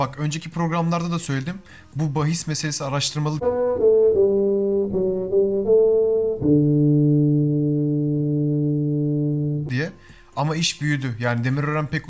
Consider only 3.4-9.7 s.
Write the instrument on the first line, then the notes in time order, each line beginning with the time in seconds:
tuba
3.41 B3
3.79 A3
4.14 G3
4.92 F#3
5.30 G3
5.64 A3
6.41 D3